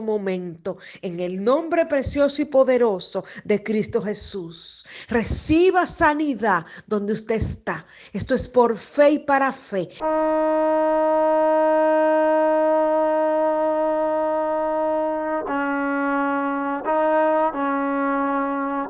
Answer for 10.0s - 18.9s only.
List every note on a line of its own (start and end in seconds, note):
10.00 15.45 D#4
15.47 16.84 C#4
16.85 17.52 D#4
17.52 18.89 C#4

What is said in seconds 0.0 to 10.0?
momento, en el nombre precioso y poderoso de Cristo Jesús. Reciba sanidad donde usted está. Esto es por fe y para fe.